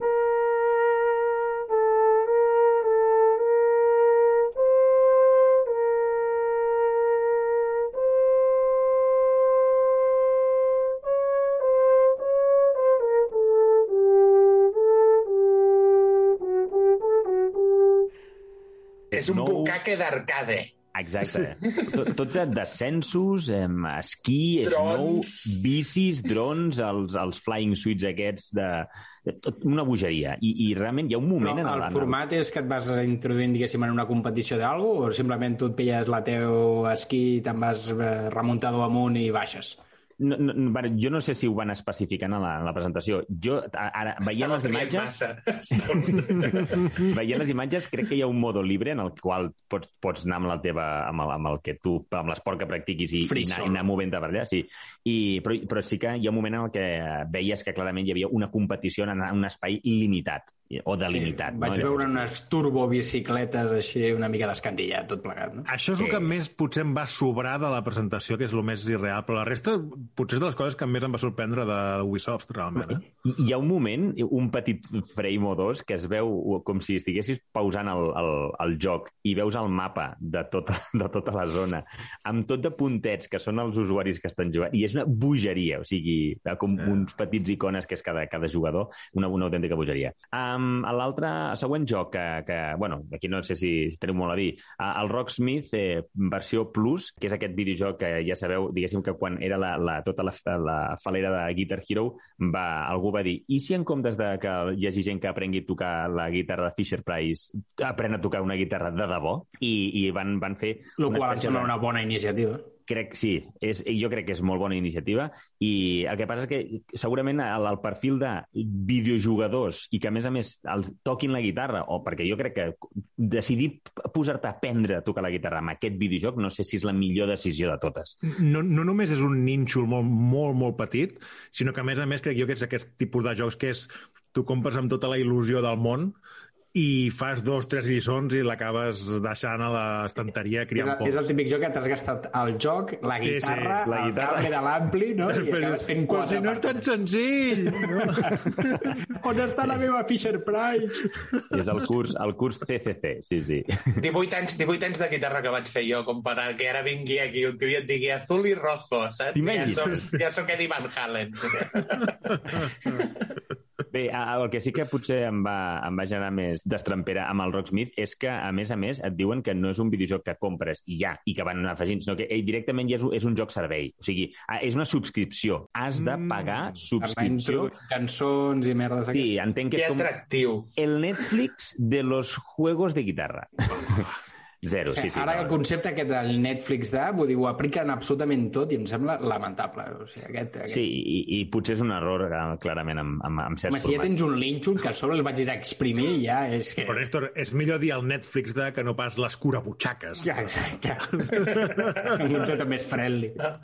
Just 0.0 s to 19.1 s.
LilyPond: \new Staff \with { instrumentName = "horn" } { \time 4/4 \tempo 4 = 106 ais'2. a'4 | ais'4 a'4 ais'2 | c''2 ais'2~ | ais'2 c''2~ |
c''2.~ c''8 cis''8~ | cis''8 c''4 cis''4 c''8 ais'8 a'8~ | a'8 g'4. a'4 g'4~ | g'4 fis'8 g'8 a'8 fis'8 g'4 | }